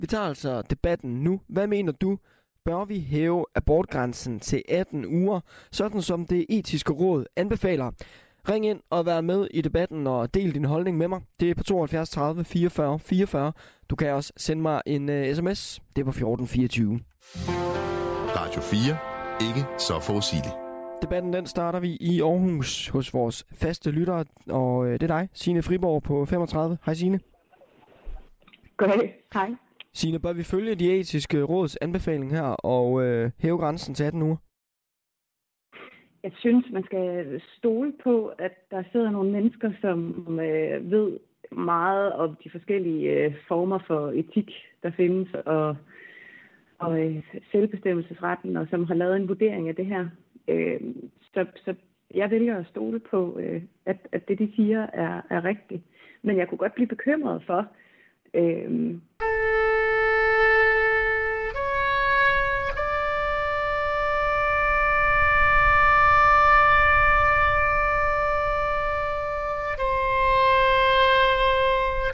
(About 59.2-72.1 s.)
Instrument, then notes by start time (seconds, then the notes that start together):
oboe
59.20 A4
61.54 C#5
62.75 D5
69.77 C5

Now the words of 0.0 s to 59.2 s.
vi tager altså debatten nu. Hvad mener du? Bør vi hæve abortgrænsen til 18 uger, sådan som det etiske råd anbefaler. Ring ind og vær med i debatten og del din holdning med mig. Det er på 72 30 44 44. Du kan også sende mig en uh, sms. Det er på 1424. Radio 4. Ikke så forudsigeligt. Debatten den starter vi i Aarhus hos vores faste lyttere, og uh, det er dig, Signe Friborg på 35. Hej Signe. Goddag. Hej. Signe, bør vi følge de etiske råds anbefaling her og øh, hæve grænsen til 18 uger? Jeg synes, man skal stole på, at der sidder nogle mennesker, som øh, ved meget om de forskellige øh, former for etik, der findes, og, og øh, selvbestemmelsesretten, og som har lavet en vurdering af det her. Øh, så, så jeg vælger at stole på, øh, at, at det, de siger, er, er rigtigt. Men jeg kunne godt blive bekymret for, øh,